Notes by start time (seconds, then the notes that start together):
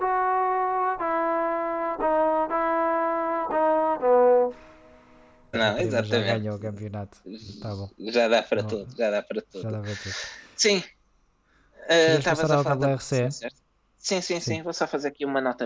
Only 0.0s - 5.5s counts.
0.00 F#4
0.99 E4
2.00 D#4
2.49 E4
3.51 D#4
4.00 B3